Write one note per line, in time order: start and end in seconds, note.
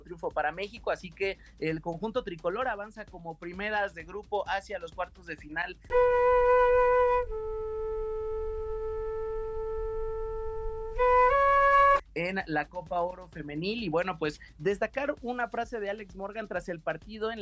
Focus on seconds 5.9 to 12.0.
5.90 7.23 B4
7.23 10.97 A4
10.97 11.29 B4
11.29 11.97 C#5